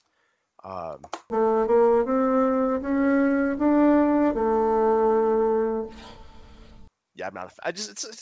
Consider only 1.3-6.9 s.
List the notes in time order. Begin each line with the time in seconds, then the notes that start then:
1.30 A3
1.66 A#3
2.05 C4
2.81 C#4
3.58 D4
4.34 A3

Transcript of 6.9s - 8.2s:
yeah, I'm not. A, I just it's,